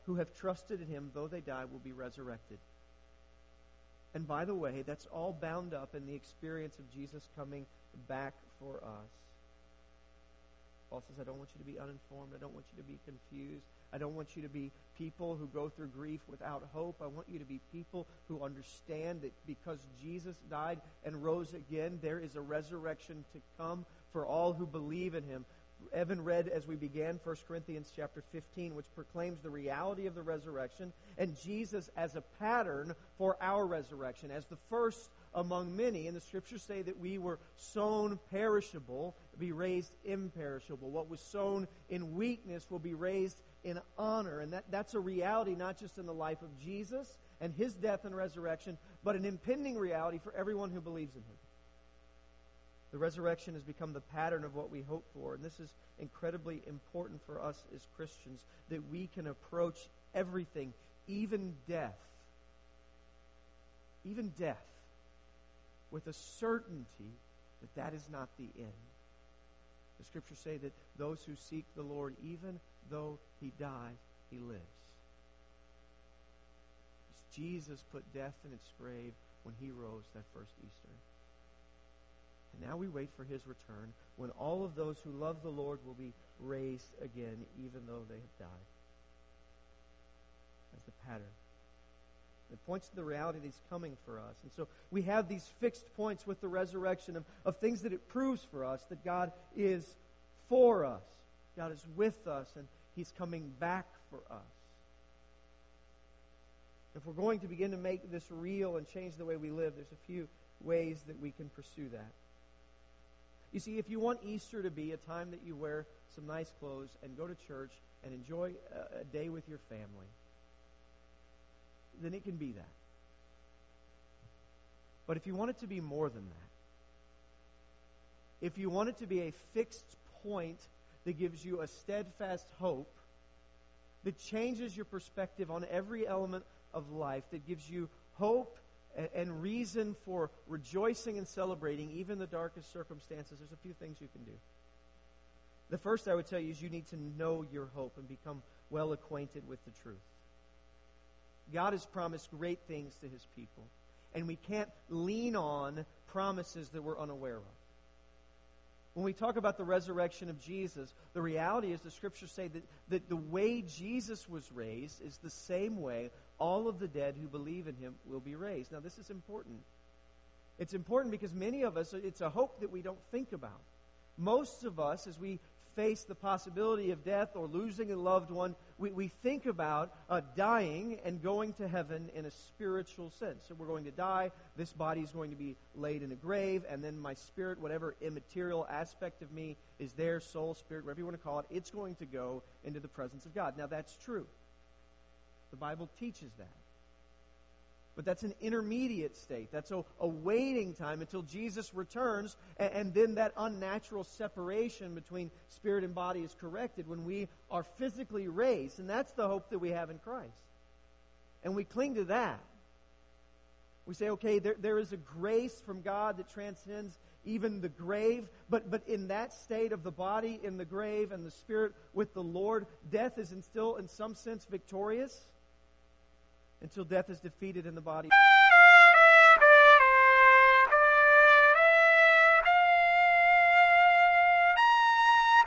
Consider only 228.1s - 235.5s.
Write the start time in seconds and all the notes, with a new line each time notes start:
228.10 G5
228.50 F5
228.93 E5
229.40 D5
229.79 C5
230.70 D5
231.54 E5
232.44 F5
234.56 A#5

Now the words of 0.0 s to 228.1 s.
who have trusted in him, though they die, will be resurrected. And by the way, that's all bound up in the experience of Jesus coming back for us. Paul says, I don't want you to be uninformed. I don't want you to be confused. I don't want you to be people who go through grief without hope. I want you to be people who understand that because Jesus died and rose again, there is a resurrection to come for all who believe in him. Evan read as we began 1 Corinthians chapter 15, which proclaims the reality of the resurrection and Jesus as a pattern for our resurrection, as the first among many. And the scriptures say that we were sown perishable, be raised imperishable. What was sown in weakness will be raised in honor. And that, that's a reality not just in the life of Jesus and his death and resurrection, but an impending reality for everyone who believes in him. The resurrection has become the pattern of what we hope for. And this is incredibly important for us as Christians that we can approach everything, even death, even death, with a certainty that that is not the end. The scriptures say that those who seek the Lord, even though he dies, he lives. Jesus put death in its grave when he rose that first Easter. And now we wait for his return when all of those who love the Lord will be raised again, even though they have died. That's the pattern. It points to the reality that He's coming for us. And so we have these fixed points with the resurrection of, of things that it proves for us that God is for us. God is with us, and He's coming back for us. If we're going to begin to make this real and change the way we live, there's a few ways that we can pursue that. You see, if you want Easter to be a time that you wear some nice clothes and go to church and enjoy a, a day with your family, then it can be that. But if you want it to be more than that, if you want it to be a fixed point that gives you a steadfast hope, that changes your perspective on every element of life, that gives you hope and reason for rejoicing and celebrating even the darkest circumstances, there's a few things you can do. The first I would tell you is you need to know your hope and become well acquainted with the truth. God has promised great things to his people, and we can't lean on promises that we're unaware of. When we talk about the resurrection of Jesus, the reality is the scriptures say that, that the way Jesus was raised is the same way all of the dead who believe in him will be raised. Now, this is important. It's important because many of us, it's a hope that we don't think about. Most of us, as we face the possibility of death or losing a loved one, we, we think about uh, dying and going to heaven in a spiritual sense. So we're going to die, this body is going to be laid in a grave, and then my spirit, whatever immaterial aspect of me is there, soul, spirit, whatever you want to call it, it's going to go into the presence of God. Now that's true. The Bible teaches that. But that's an intermediate state. That's a, a waiting time until Jesus returns, and, and then that unnatural separation between spirit and body is corrected when we are physically raised. And that's the hope that we have in Christ. And we cling to that. We say, okay, there, there is a grace from God that transcends even the grave, but, but in that state of the body in the grave and the spirit with the Lord, death is still, in some sense, victorious until death is defeated and the body